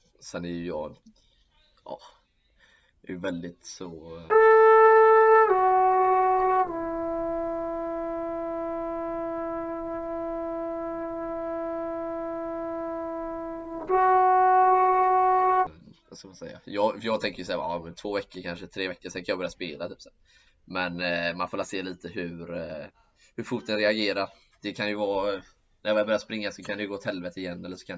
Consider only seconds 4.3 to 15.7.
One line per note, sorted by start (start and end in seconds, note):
4.30 5.49 A4
5.49 6.67 F#4
6.67 13.87 E4
13.88 15.67 F#4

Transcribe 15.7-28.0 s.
vad ska man säga? Jag, jag tänker ju säga, ja två veckor kanske, tre veckor, sen kan jag börja spela typ så. Men eh, man får se lite hur, eh, hur foten reagerar. Det kan ju vara, när jag börjar springa så kan det ju gå åt helvete igen eller så kan